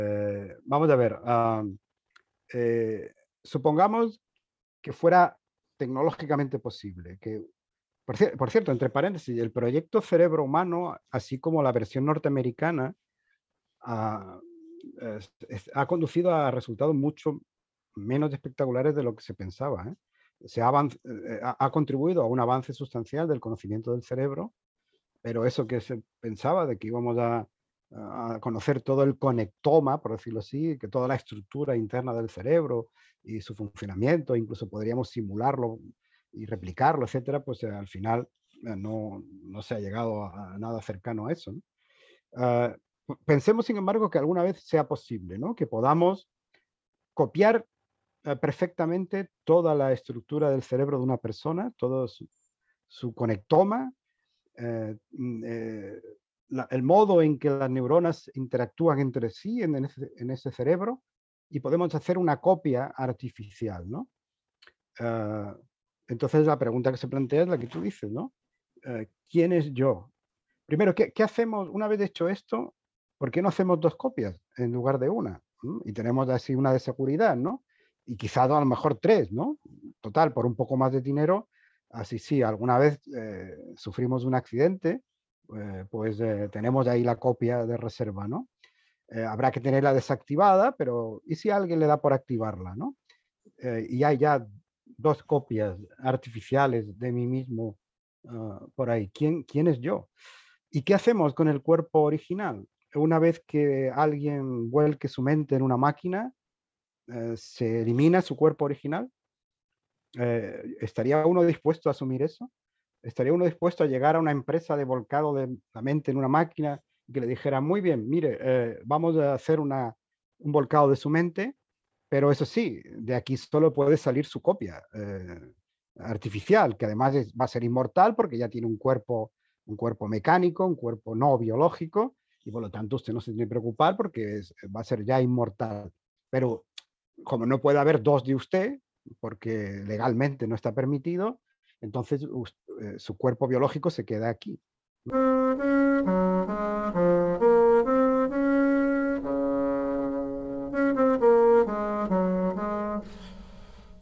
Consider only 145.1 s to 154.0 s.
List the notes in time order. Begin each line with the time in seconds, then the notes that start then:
145.10 C4
145.57 C#4
146.05 F#3
146.46 G#3
146.93 F3
147.39 A#3
147.84 C4
148.29 C#4
149.22 C#3
150.71 C#4
150.95 C4
151.19 A#3
151.65 G#3
152.08 F#3
152.55 G#3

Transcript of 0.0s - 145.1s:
vamos a ver, ah, supongamos que fuera tecnológicamente posible, que por, cierto, entre paréntesis, el proyecto Cerebro Humano, así como la versión norteamericana, ha, conducido a resultados mucho menos espectaculares de lo que se pensaba. ¿eh? Se eh, ha, contribuido a un avance sustancial del conocimiento del cerebro, pero eso que se pensaba de que íbamos a, conocer todo el conectoma, por decirlo así, que toda la estructura interna del cerebro y su funcionamiento, incluso podríamos simularlo y replicarlo, etcétera, pues eh, al final eh, no, no, se ha llegado a, nada cercano a eso. Ah, pensemos, sin embargo, que alguna vez sea posible, ¿no? que podamos copiar perfectamente toda la estructura del cerebro de una persona, todo su, conectoma, mm, el modo en que las neuronas interactúan entre sí en, ese, cerebro y podemos hacer una copia artificial. ¿no? Entonces la pregunta que se plantea es la que tú dices, ¿no? Eh, ¿Quién es yo? Primero, ¿qué, hacemos una vez hecho esto? ¿Por qué no hacemos dos copias en lugar de una? Y tenemos así una de seguridad, ¿no? Y quizá a lo mejor tres, ¿no? Total, por un poco más de dinero, así sí, alguna vez eh, sufrimos un accidente, eh, pues tenemos ahí la copia de reserva, ¿no? habrá que tenerla desactivada, pero ¿y si alguien le da por activarla, ¿no? y hay ya dos copias artificiales de mí mismo ah, por ahí. ¿Quién, ¿Quién es yo? ¿Y qué hacemos con el cuerpo original? Una vez que alguien vuelque su mente en una máquina, eh, ¿se elimina su cuerpo original? Eh, ¿Estaría uno dispuesto a asumir eso? ¿Estaría uno dispuesto a llegar a una empresa de volcado de la mente en una máquina y que le dijera, muy bien, mire, eh, vamos a hacer una, un volcado de su mente, pero eso sí, de aquí solo puede salir su copia artificial, que además va a ser inmortal porque ya tiene un cuerpo, un cuerpo mecánico, un cuerpo no biológico, y por lo tanto usted no se tiene que preocupar porque va a ser ya inmortal. Pero como no puede haber dos de usted, porque legalmente no está permitido, entonces eh, su cuerpo biológico se queda aquí.